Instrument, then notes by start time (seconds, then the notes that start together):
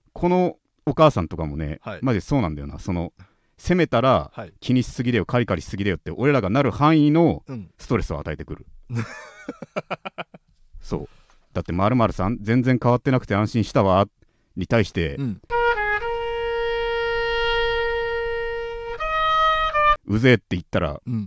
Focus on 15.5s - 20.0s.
oboe
15.50 A#4
15.75 G#4
16.00 A#4
18.98 D#5
19.73 D5